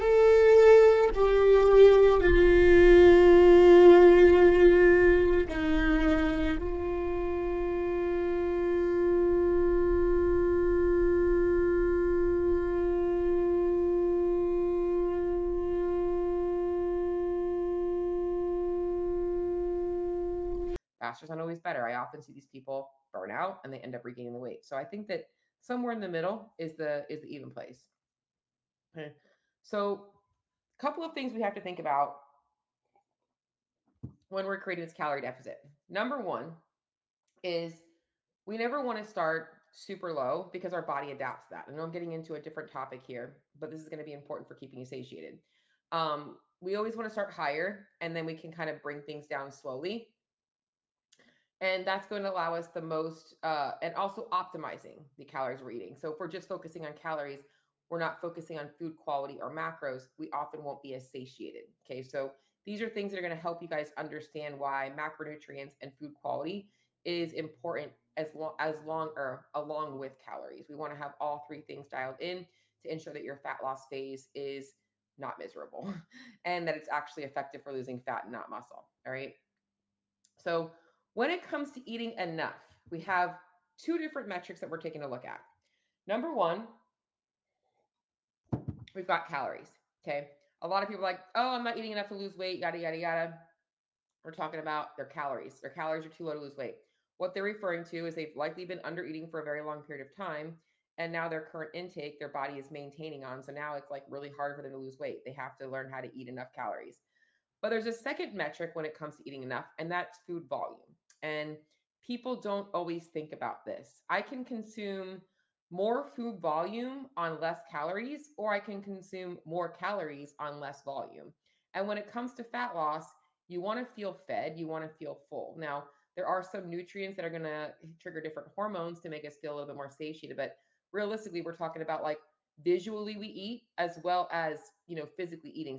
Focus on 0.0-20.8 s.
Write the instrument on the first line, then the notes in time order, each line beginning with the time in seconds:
viola
0.00 A4
1.15 G4
2.20 F4
5.48 D#4
6.58 F4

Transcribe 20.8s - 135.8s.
faster is not always better. I often see these people burn out and they end up regaining the weight. So I think that somewhere in the middle is the is the even place. Okay. So a couple of things we have to think about when we're creating this calorie deficit. Number one is we never want to start super low because our body adapts that. And I'm getting into a different topic here, but this is going to be important for keeping you satiated. Um, we always want to start higher and then we can kind of bring things down slowly. And that's going to allow us the most, uh, and also optimizing the calories we're eating. So if we're just focusing on calories, we're not focusing on food quality or macros, we often won't be as satiated. Okay. So these are things that are going to help you guys understand why macronutrients and food quality is important as long as long or along with calories. We want to have all three things dialed in to ensure that your fat loss phase is not miserable and that it's actually effective for losing fat and not muscle. All right. So, when it comes to eating enough, we have two different metrics that we're taking a look at. Number one, we've got calories. Okay. A lot of people like, oh, I'm not eating enough to lose weight, yada, yada, yada. We're talking about their calories. Their calories are too low to lose weight. What they're referring to is they've likely been under eating for a very long period of time and now their current intake their body is maintaining on so now it's like really hard for them to lose weight. They have to learn how to eat enough calories. But there's a second metric when it comes to eating enough and that's food volume. And people don't always think about this. I can consume more food volume on less calories or i can consume more calories on less volume. And when it comes to fat loss you want to feel fed you want to feel full. Now there are some nutrients that are going to trigger different hormones to make us feel a little bit more satiated but realistically we're talking about like visually we eat as well as you know physically eating.